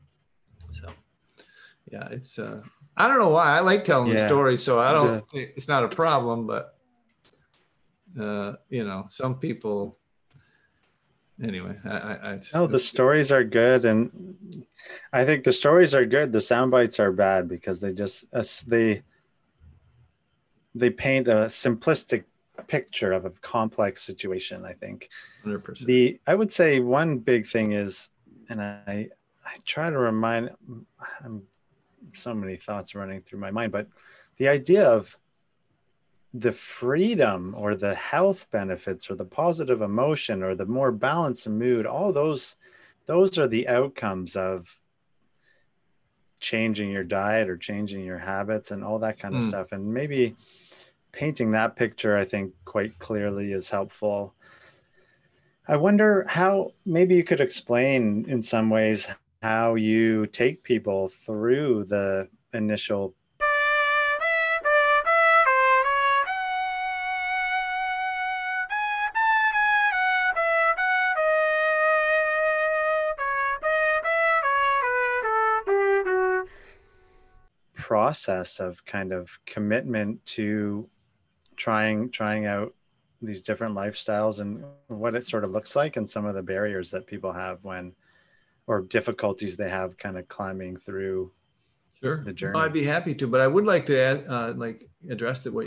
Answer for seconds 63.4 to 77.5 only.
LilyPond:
\new Staff \with { instrumentName = "trumpet" } { \time 4/4 \tempo 4 = 147 d''2 e''4 d''4 | e''4 c''4 cis''4 fis''4~ | fis''1~ | fis''4 gis''4 a''4 gis''4 |
fis''4 e''4 fis''4 dis''4~ | dis''1 | cis''4 dis''4 e''4 cis''4 | b'4 a'4 g'4 fis'4 | }